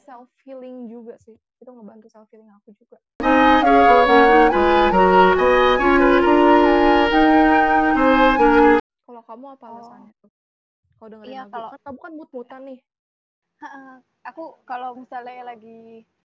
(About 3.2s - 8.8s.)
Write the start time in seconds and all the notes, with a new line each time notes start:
3.20 C4 D#4 D#5 G#5
3.61 C#4 G#4 C#5 F5
3.87 B3
4.05 A#3 C#4 F#5
4.28 D#4
4.49 G#3 F4 B4 G#5
4.91 F#3 F#4 A#4 A#5
5.35 B3 D#5 G#5
5.78 C#4 F4 C#5
6.00 B4
6.21 D4 A#4 A#5
6.64 G#5
7.08 D#4 G5
7.94 C4 C5 G#5
8.37 A#3 D4 A#4
8.62 G#4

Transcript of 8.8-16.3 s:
kalau kamu apa Oh. alasannya tuh kalau dengerin Iya, lagu kalau- kan kamu kan mut-mutan nih Ha-ha. aku kalau misalnya lagi